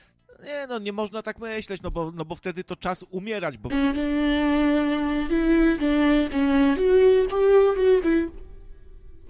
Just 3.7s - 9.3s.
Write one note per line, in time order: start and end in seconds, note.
3.70 3.93 C#4
3.93 5.29 D4
5.29 5.78 E4
5.79 6.29 D4
6.31 6.76 C#4
6.76 7.25 F#4
7.30 7.75 G4
7.75 8.00 F#4
8.03 8.27 E4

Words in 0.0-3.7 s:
Nie, no nie można tak myśleć, no bo, no bo wtedy to czas umierać, bo